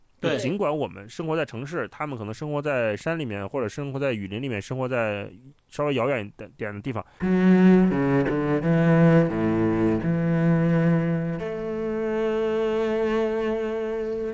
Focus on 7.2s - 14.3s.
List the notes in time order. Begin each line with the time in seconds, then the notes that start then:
7.21 F#3
7.90 C#3
8.28 D3
8.62 E3
9.29 A2
10.03 E3
11.39 A3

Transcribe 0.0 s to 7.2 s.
对尽管我们生活在城市，他们可能生活在山里面，或者生活在雨林里面，生活在稍微遥远一点点的地方，